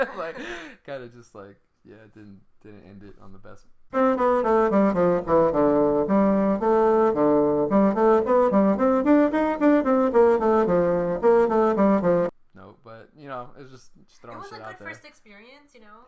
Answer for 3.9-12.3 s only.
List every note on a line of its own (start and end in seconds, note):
3.93 4.17 C4
4.17 4.43 B3
4.43 4.70 A3
4.70 4.93 G3
4.93 5.20 F3
5.26 5.52 E3
5.52 6.06 D3
6.07 6.59 G3
6.59 7.13 A3
7.13 7.67 D3
7.70 7.94 G3
7.94 8.21 A3
8.25 8.50 B3
8.50 8.77 G3
8.77 9.04 C4
9.04 9.31 D4
9.31 9.58 D#4
9.60 9.84 D4
9.84 10.11 C4
10.12 10.39 A#3
10.39 10.66 A3
10.66 11.20 F3
11.21 11.48 A#3
11.48 11.75 A3
11.76 12.01 G3
12.01 12.28 F3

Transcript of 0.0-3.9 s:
like kind of just like yeah, didn't didn't end it on the best